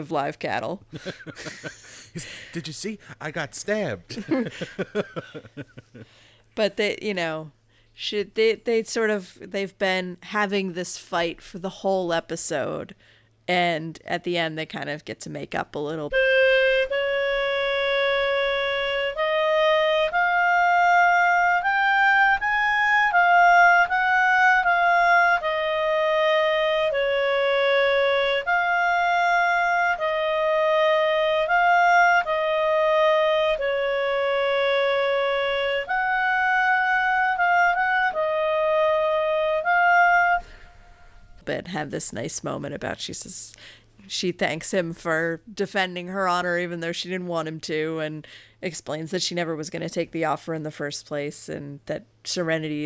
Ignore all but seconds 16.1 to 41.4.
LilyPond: \new Staff \with { instrumentName = "clarinet" } { \time 4/4 \tempo 4 = 79 c''4 cis''2. | dis''4~ dis''16 f''2 g''8.~ | g''16 gis''4 f''4 fis''4 f''8.~ | f''16 dis''2 cis''4.~ cis''16~ |
cis''16 f''2 dis''4.~ dis''16~ | dis''16 f''4 dis''4.~ dis''16 cis''4~ | cis''2 fis''2 | f''8 fis''8 dis''2 f''4 | }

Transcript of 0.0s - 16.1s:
of live cattle. Did you see? I got stabbed. but they you know should they they sort of they've been having this fight for the whole episode and at the end they kind of get to make up a little